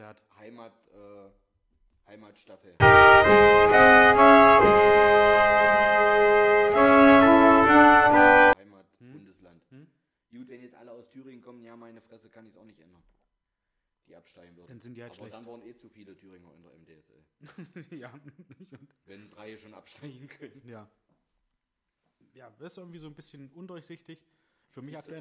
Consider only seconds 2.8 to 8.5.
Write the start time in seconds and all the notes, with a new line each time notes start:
2.80 D#4 G4 A#4 D#5
3.23 G#3 G#4 C5
3.70 C4 D#5 F#5
4.14 C#4 C#5 E5
4.59 G#3 C5 D#5
6.73 C#4 C#5 E5
7.21 E4 A4
7.65 D4 F#5
8.11 B3 B4 G5